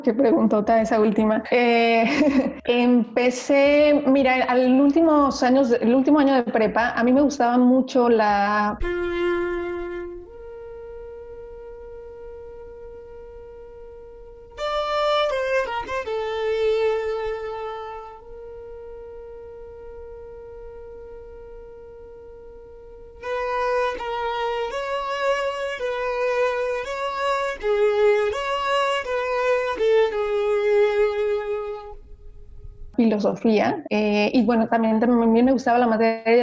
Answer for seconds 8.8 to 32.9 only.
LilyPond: \new Staff \with { instrumentName = "violin" } { \time 4/4 \tempo 4 = 83 f'2 ais'2~ | ais'1 | d''4 c''8 ais'16 c''16 a'2~ | a'4 ais'2.~ |
ais'1 | b'4 ais'4 cis''4. b'8~ | b'4 cis''4 gis'4 cis''4 | b'4 a'8 gis'2~ gis'8 | }